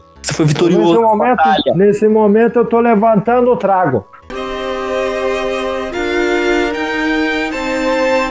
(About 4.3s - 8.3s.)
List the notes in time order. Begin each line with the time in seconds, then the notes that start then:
4.30 C4 G4 C5 D#5
5.91 D4 F4 A#4 F5
6.71 D#4 G5
7.51 C4 C5 A5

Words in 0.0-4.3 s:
Você foi Nesse vitorioso. na momento, nesse momento eu tô levantando o trago.